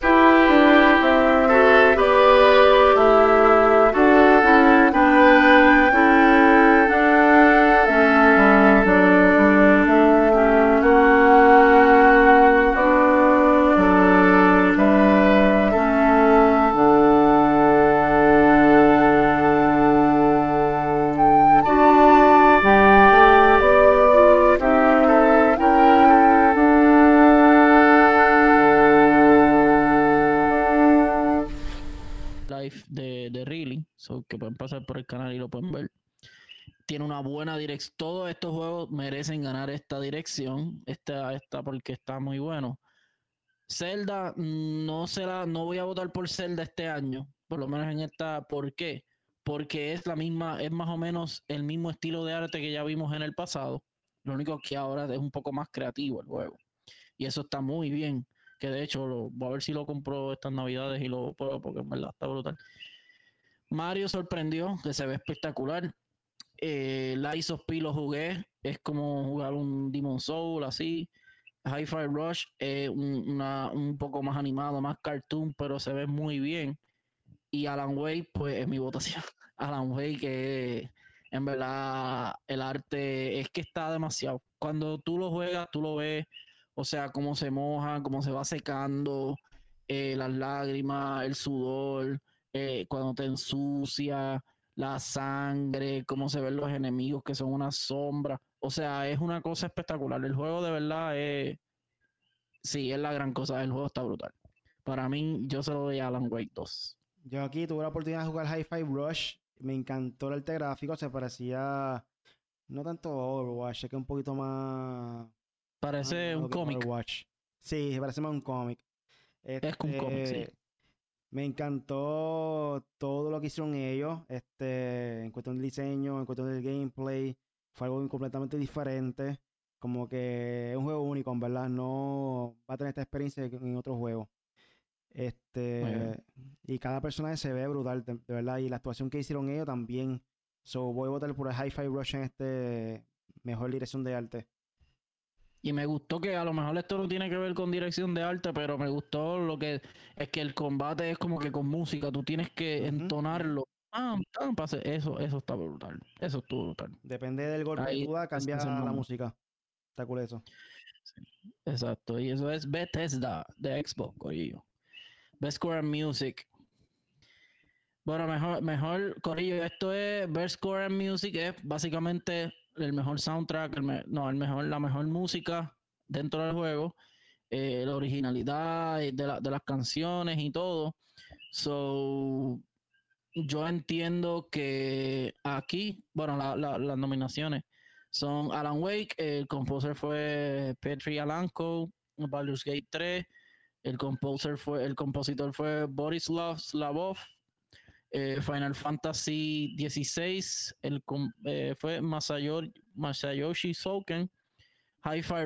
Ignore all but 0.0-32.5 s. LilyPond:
<<
  \new Staff \with { instrumentName = "flute" } { \time 4/4 \tempo 4 = 61 b'4 e''4 d''4 e''4 | fis''4 g''2 fis''4 | e''4 d''4 e''4 fis''4~ | fis''4 d''2 e''4~ |
e''4 fis''2.~ | fis''4. g''8 a''4 g''4 | d''4 e''4 g''4 fis''4~ | fis''1 | }
  \new Staff \with { instrumentName = "oboe" } { \time 4/4 g'4. a'8 b'4 e'4 | a'4 b'4 a'2~ | a'2~ a'8 g'8 fis'4~ | fis'2 a'4 b'4 |
a'1~ | a'2 d''2~ | d''4 g'8 a'8 ais'8 a'4.~ | a'1 | }
  \new Staff \with { instrumentName = "clarinet" } { \time 4/4 e'4. fis'8 g'2 | fis'8 e'8 d'4 e'4 d'4 | cis'4 d'4. cis'4.~ | cis'4 d'2. |
cis'4 d'2.~ | d'2 fis'4 g'4~ | g'8 f'8 dis'4 e'4 d'4~ | d'1 | }
  \new Staff \with { instrumentName = "bassoon" } { \time 4/4 e'8 d'8 c'4 b4 a4 | d'8 cis'8 b4 cis'4 d'4 | a8 g8 fis8 g8 a4 ais4~ | ais4 b4 fis4 g4 |
a4 d2.~ | d2 d'4 g8 a8 | b4 c'4 cis'4 d'4~ | d'4 d2 d'4 | }
>>